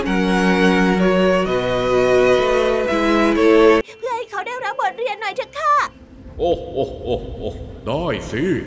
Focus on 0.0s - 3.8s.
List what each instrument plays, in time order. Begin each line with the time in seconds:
0.00 cello F#3, viola C#4, violin A#4 F#5
0.99 viola F#4, violin C#5
1.45 cello B2, violin B4 D#5
2.38 cello A3
2.86 cello G#3, viola E4, violin E5
3.35 cello A3, violin A4 C#5